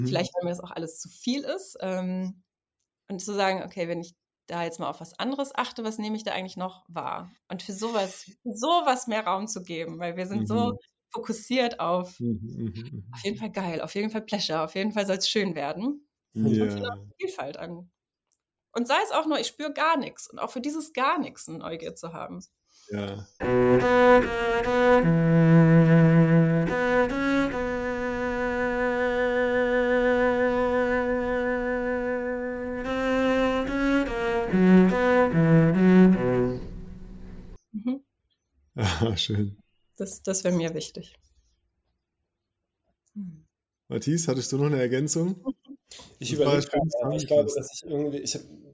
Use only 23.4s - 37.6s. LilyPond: \new Staff \with { instrumentName = "cello" } { \time 4/4 \tempo 4 = 146 b,4 b4 ais4 b4 | e1 | b4 cis'4 b2~ | b1~ |
b1~ | b2. c'4~ | c'4 cis'4 ais4 fis4 | b4 e4 fis4 b,4 | }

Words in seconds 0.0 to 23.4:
vielleicht, weil mir das auch alles zu viel ist, ähm, und zu sagen, okay, wenn ich da jetzt mal auf was anderes achte, was nehme ich da eigentlich noch wahr? Und für sowas, für sowas mehr Raum zu geben, weil wir sind mhm. so fokussiert auf, mhm, mhm, mhm. auf jeden Fall geil, auf jeden Fall Pleasure, auf jeden Fall soll es schön werden. Ja. Und Vielfalt an. Und sei es auch nur, ich spüre gar nichts und auch für dieses gar nichts eine Neugier zu haben. Ja.